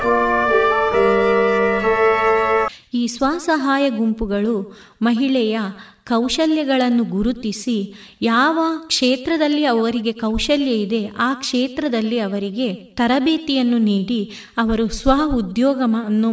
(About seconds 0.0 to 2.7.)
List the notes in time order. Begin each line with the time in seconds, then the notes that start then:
0.00 A#3 F4 D5
0.46 A3 G4
0.70 A4
0.91 G3 A#4 E5
1.80 A3 A4 C#5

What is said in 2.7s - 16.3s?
ಈ ಸ್ವಸಹಾಯ ಗುಂಪುಗಳು ಮಹಿಳೆಯ ಕೌಶಲ್ಯಗಳನ್ನು ಗುರುತಿಸಿ ಯಾವ ಕ್ಷೇತ್ರದಲ್ಲಿ ಅವರಿಗೆ ಕೌಶಲ್ಯ ಇದೆ, ಆ ಕ್ಷೇತ್ರದಲ್ಲಿ ಅವರಿಗೆ ತರಬೇತಿಯನ್ನು ನೀಡಿ ಅವರು ಸ್ವ ಉದ್ಯೋಗವನ್ನು